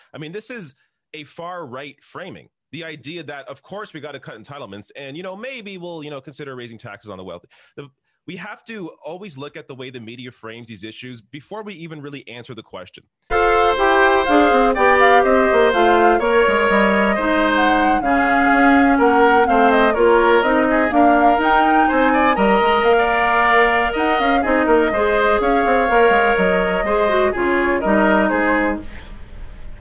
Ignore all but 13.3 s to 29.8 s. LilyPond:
<<
  \new Staff \with { instrumentName = "flute" } { \time 4/4 \tempo 4 = 124 f''4 g''4 f''4 g''8 f''8 | dis''4 f''4 cis''4 dis''4~ | dis''8. fis''4 f''2 fis''16~ | fis''8. f''8 dis''8 cis''4 dis''4 f''16~ |
f''8. g''4 gis''4 ais''4 f''16~ | f''2 fis''8 f''8 dis''4~ | dis''4 f''2 dis''4~ | dis''4 cis''4 dis''4 c''4 | }
  \new Staff \with { instrumentName = "oboe" } { \time 4/4 c''2. d''4 | c''2 cis''2 | c''4.~ c''16 gis'2 ais'16~ | ais'8. c''4 ais'4. gis'8 ais'16~ |
ais'4.~ ais'16 c''8 d''8 dis''4~ dis''16 | d''2 dis''4 gis'8 ais'8 | c''4 cis''2. | c''4 gis'4 ais'4 gis'4 | }
  \new Staff \with { instrumentName = "clarinet" } { \time 4/4 a'4 g'4 gis'4 g'4~ | g'4 f'4 ais'2 | dis'4.~ dis'16 cis'2~ cis'16~ | cis'8. c'4 f'4 dis'4 ais16~ |
ais8. dis'2 ais'4~ ais'16~ | ais'2. dis'4 | gis'2 ais'2 | gis'8 fis'8 f'4 dis'2 | }
  \new Staff \with { instrumentName = "bassoon" } { \time 4/4 f'4 e'4 d'8 c'8 b4 | c'8 ais8 a4 ais8 gis8 g4 | gis4.~ gis16 cis4 cis'4 ais16~ | ais8. a4 ais4 c'4 d'16~ |
d'8. dis'4 c'4 g8 gis8 ais16~ | ais2 dis'8 cis'8 c'8 ais8 | gis4 cis'8 c'8 ais8 gis8 fis4 | gis4 cis4 g4 gis4 | }
>>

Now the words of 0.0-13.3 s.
I mean, this is a far right framing. The idea that of course we got to cut entitlements and you know maybe we'll you know consider raising taxes on the wealthy. The, we have to always look at the way the media frames these issues before we even really answer the question.